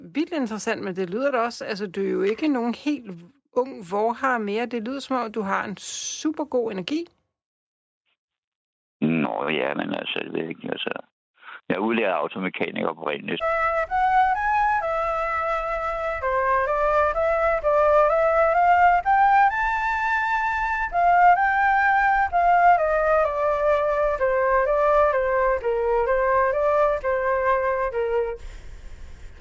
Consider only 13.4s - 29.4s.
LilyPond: \new Staff \with { instrumentName = "flute" } { \time 4/4 \tempo 4 = 128 e''4 fis''4 gis''4 e''4~ | e''2 c''4 d''4 | e''4 d''4 e''4 f''4 | g''4 a''2. |
f''4 g''2 f''4 | dis''4 d''2 c''4 | d''4 c''4 ais'4 c''4 | d''4 c''2 ais'4 | }